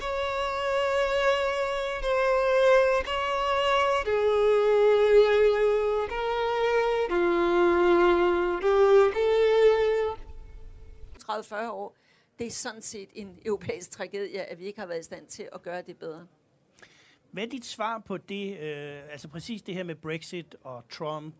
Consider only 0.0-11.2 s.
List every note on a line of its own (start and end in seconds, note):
0.00 2.02 C#5
2.02 3.03 C5
3.05 4.04 C#5
4.04 6.08 G#4
6.09 7.09 A#4
7.09 8.61 F4
8.61 9.12 G4
9.13 10.15 A4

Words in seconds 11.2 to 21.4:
30, 40 år, det er sådan set en europæisk tragedie, at vi ikke har været i stand til at gøre det bedre. Hvad er dit svar på det, øh, altså præcis det her med Brexit og Trump